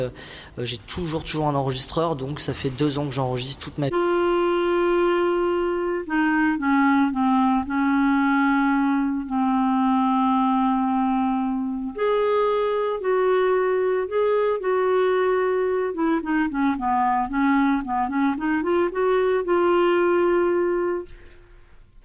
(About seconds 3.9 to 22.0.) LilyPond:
\new Staff \with { instrumentName = "clarinet" } { \time 4/4 \tempo 4 = 112 f'1 | dis'4 cis'4 c'4 cis'4~ | cis'2 c'2~ | c'2. gis'4~ |
gis'4 fis'2 gis'4 | fis'2~ fis'8 e'8 dis'8 cis'8 | b4 cis'4 b8 cis'8 dis'8 f'8 | fis'4 f'2. | }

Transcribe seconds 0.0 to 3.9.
Euh, euh, j'ai toujours, toujours un enregistreur, donc ça fait deux ans que j'enregistre toute ma